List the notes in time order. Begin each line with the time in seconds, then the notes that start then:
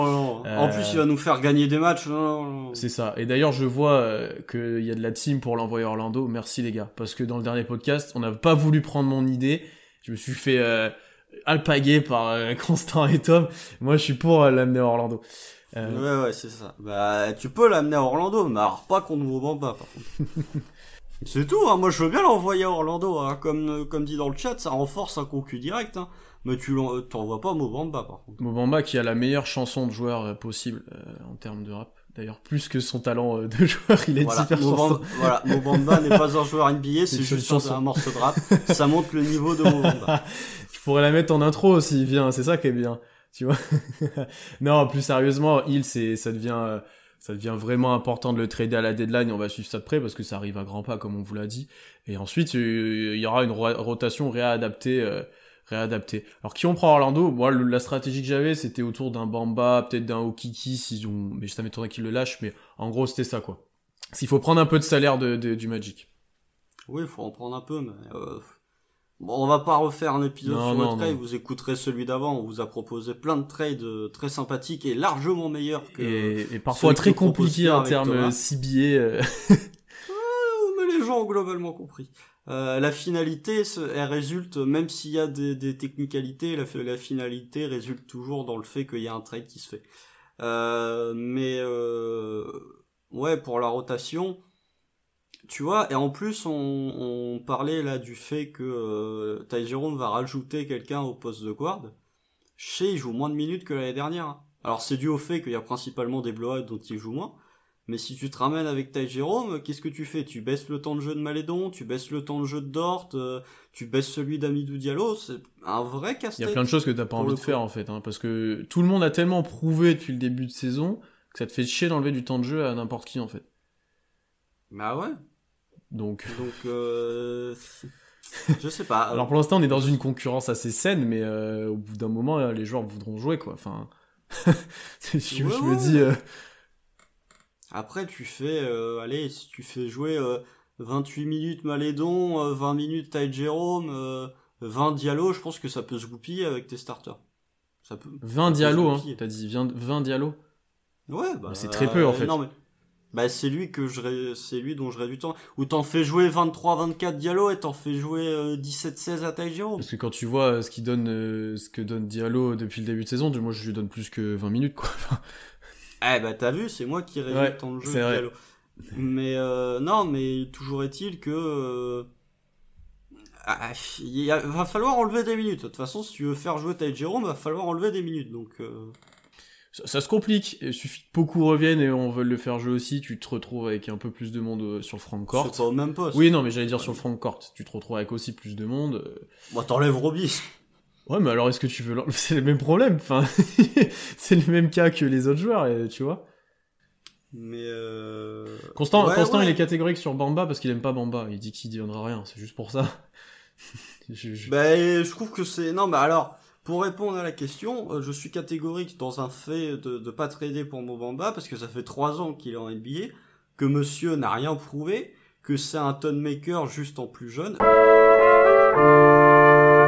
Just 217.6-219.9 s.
217.60 A3 E4 C#5 E5
218.19 F4
218.45 G4
218.72 D3 F4 A4 D5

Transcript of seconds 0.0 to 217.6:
En euh, plus, il va nous faire gagner des matchs. non, non, non. c'est ça. Et d'ailleurs, je vois euh, qu'il y a de la team pour l'envoyer Orlando. Merci les gars, parce que dans le dernier podcast, on n'a pas voulu prendre mon idée. Je me suis fait alpaguer par euh, Constant et Tom. Moi, je suis pour euh, l'amener à Orlando. Euh, Ouais, ouais, c'est ça. Bah, tu peux l'amener à Orlando, mais alors pas contre Mobamba, par contre. c'est tout, hein. Moi, je veux bien l'envoyer à Orlando, hein. Comme, comme dit dans le chat, ça renforce un concu direct, hein. Mais tu t'envoies pas Mobamba, par contre. Mobamba qui a la meilleure chanson de joueur possible euh, en termes de rap. D'ailleurs, plus que son talent euh, de joueur, il est Voilà, super Mobamba, voilà, Mobamba n'est pas un joueur NBA, c'est juste un, un morceau de rap. Ça montre le niveau de Mobamba. Je pourrais la mettre en intro s'il vient, c'est ça qui est bien, tu vois. non, plus sérieusement, il c'est ça devient euh, ça devient vraiment important de le trader à la deadline, on va suivre ça de près parce que ça arrive à grands pas comme on vous l'a dit. Et ensuite, euh, il y aura une ro- rotation réadaptée euh, réadaptée. Alors qui on prend Orlando? Moi, le- la stratégie que j'avais, c'était autour d'un Bamba, peut-être d'un Okiki s'ils ont mais ça m'étonnerait qu'ils le lâchent mais en gros, c'était ça quoi. S'il faut prendre un peu de salaire de, de- du Magic. Oui, il faut en prendre un peu, mais euh, bon, on va pas refaire un épisode Non, sur non, le trade. non. Vous écouterez celui d'avant. On vous a proposé plein de trades euh, très sympathiques et largement meilleurs que. Et, et parfois très que propose compliqué Pierre en termes Thomas. CBA. euh, Oh, mais les gens ont globalement compris. Euh, la finalité, elle résulte, même s'il y a des, technicalités, la, finalité résulte toujours dans le fait qu'il y a un trade qui se fait. Euh, mais euh, ouais, pour la rotation, tu vois, et en plus on, on parlait là du fait que Ty va rajouter quelqu'un au poste de guard. Shea il joue moins de minutes que l'année dernière. hein. Alors c'est dû au fait qu'il y a principalement des blowouts dont il joue moins. Mais si tu te ramènes avec Ty Jerome, qu'est-ce que tu fais? Tu baisses le temps de jeu de Malédon, tu baisses le temps de jeu de Dort, euh, tu baisses celui d'Amidou Diallo, c'est un vrai Il y a casse-tête. plein de choses que t'as pas envie de faire en fait, hein, parce que tout le monde a tellement prouvé depuis le début de saison que ça te fait chier d'enlever du temps de jeu à n'importe qui en fait. Bah ouais. Donc, Donc euh, je sais pas. alors pour l'instant on est dans une concurrence assez saine, mais euh, au bout d'un moment les joueurs voudront jouer quoi. Enfin, je, je Ouais, me dis, euh, Après tu fais euh, allez, si tu fais jouer euh, 28 minutes Malédon, euh, 20 minutes Ty euh, 20 Diallo, je pense que ça peut se goupiller avec tes starters. Ça peut. 20 ça peut dialogues, se hein, t'as dit 20, 20 dialogues. Ouais, bah C'est très peu, en fait. Non mais bah c'est lui que je c'est lui dont je rêve du temps ou t'en fais jouer 23 24 Diallo et t'en fais jouer euh, 17 16 à Ty Jerome. Parce que quand tu vois euh, ce qu'il donne, euh, ce que donne Diallo depuis le début de saison, moi je lui donne plus que 20 minutes quoi. Eh bah t'as vu, c'est moi qui réduis Ouais, le temps de jeu de. Diallo. Mais euh, non, mais toujours est-il que euh, ah, il a- va falloir enlever des minutes. De toute façon, si tu veux faire jouer Ty Jerome, va falloir enlever des minutes. Donc euh, ça, se complique. Il suffit que beaucoup reviennent et on veut le faire jouer aussi. Tu te retrouves avec un peu plus de monde sur le front court. C'est pas au même poste. Oui, non, mais j'allais dire sur le front court. Tu te retrouves avec aussi plus de monde. Bon, t'enlèves Roby. Ouais, mais alors est-ce que tu veux. C'est le même problème. Enfin, c'est le même cas que les autres joueurs, tu vois. Mais euh... Constant, Ouais, Constant ouais. il est catégorique sur Bamba parce qu'il aime pas Bamba. Il dit qu'il deviendra rien. C'est juste pour ça. Je- je- Ben, je trouve que c'est... Non, mais alors, pour répondre à la question, euh, je suis catégorique dans un fait de, de pas trader pour Mobamba, parce que ça fait trois ans qu'il est en NBA, que monsieur n'a rien prouvé, que c'est un ton maker juste en plus jeune.